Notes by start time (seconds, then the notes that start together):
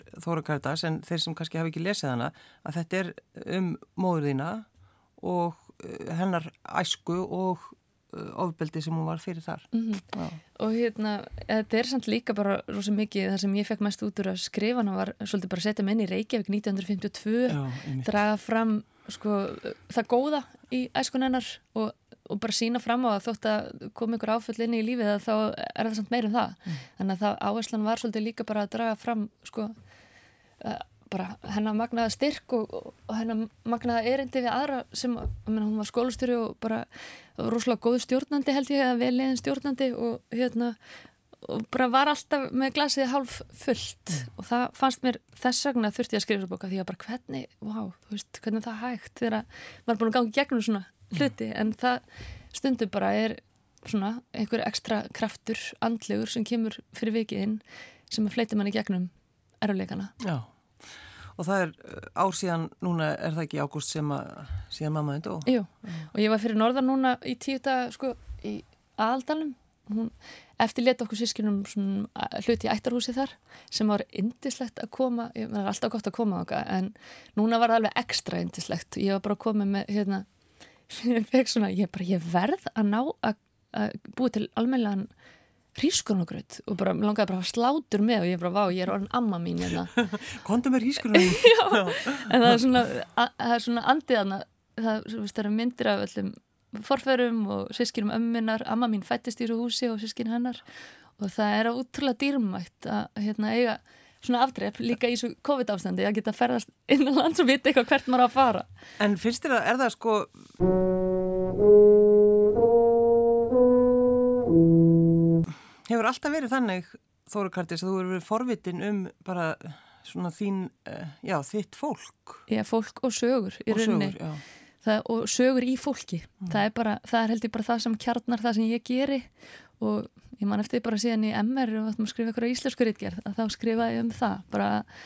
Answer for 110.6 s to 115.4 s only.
110.60 F#3
111.58 G#3
112.55 A#3
113.50 B3
114.47 E3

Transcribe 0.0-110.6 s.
Þóra Karitas, en þeir sem kannski hafa ekki lesið hana, að þetta er um móður þína og uh, hennar æsku og uh, ofbeldi sem hún var fyrir þar. Mhm. Já. og hérna, þetta er samt líka bara rosa mikið, það sem ég fekk mest út úr að skrifa hana var svolítið bara að setja inn í Reykjavík 1952 Já, draga fram sko, það góða í æskunennar og, og bara sína fram á að þótt að koma ykkur áföll inn í lífið að þá er það samt meira um það. Þannig að það áherslan var svolítið líka bara að draga fram sko, uh, bara hennar magnaða styrk og, og, hennar magnaða erindi við aðra sem, ég meina hún var skólastjóri og bara rosalega góð stjórnandi held ég að vel leiðin stjórnandi og hérna og bara var alltaf með glasið hálf fullt. Og það fannst mér þess vegna þurfti ég að skrifa þessa bóka því að bara hvernig, vá, þú veist, hvernig er það hægt þegar að maður er búin að ganga gegnum svona hluti? En það stundum bara er svona einhver ekstra kraftur andlegur sem kemur fyrir vikið inn sem að fleiti manni gegnum erfleikana. Já, og það er uh, ár síðan, núna er það ekki ágúst sem að, síðan mammaðin dó. Jú, og ég var fyrir norðan núna í tíu dag sko í aðaldalum hún eftir leta okkur sískinum svona hluti í ættarhúsi þar sem var indislegt að koma, ég var alltaf gott að koma okkar en núna var það alveg ekstra indislegt ég var bara að koma með hérna svona, ég bara, ég verð að ná að, að búi til almeinlegan hrískunagraut og bara, langaði bara að slátur með og ég bara, vá, ég er orðin amma mín hérna. Kondu með hrískunagraut en það er svona, að, það er svona andiðana, það, það er myndir af öllum forferum og sískinum ömminar, amma mín fættist í þessu húsi og sískin hennar og það er útrúlega dýrmætt að hérna, eiga svona afdrepp líka í þessu COVID-ástandi að geta ferðast innan lands og vita eitthvað hvert maður að fara. En finnst þér að, er það sko,